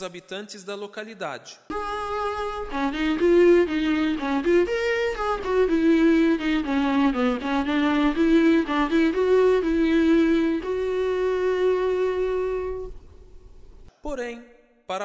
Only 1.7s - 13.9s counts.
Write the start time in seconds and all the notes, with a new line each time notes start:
1.70 G#4
2.71 C#4
2.93 D#4
3.19 F4
3.67 D#4
4.18 C#4
4.44 F4
4.67 A#4
5.15 G#4
5.44 F#4
5.68 E4
6.39 D#4
6.64 C#4
7.13 B3
7.41 C#4
7.65 D4
8.15 E4
8.66 D4
8.90 E4
9.13 F#4
9.62 E4
10.63 F#4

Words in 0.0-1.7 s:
habitantes da localidade.